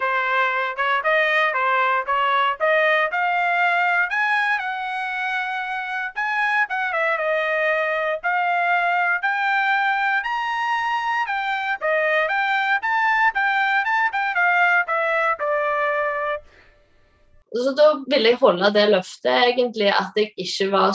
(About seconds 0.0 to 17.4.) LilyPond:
\new Staff \with { instrumentName = "trumpet" } { \time 4/4 \tempo 4 = 117 c''4. cis''8 dis''4 c''4 | cis''4 dis''4 f''2 | gis''4 fis''2. | gis''4 fis''8 e''8 dis''2 |
f''2 g''2 | ais''2 g''4 dis''4 | g''4 a''4 g''4 a''8 g''8 | f''4 e''4 d''2 | }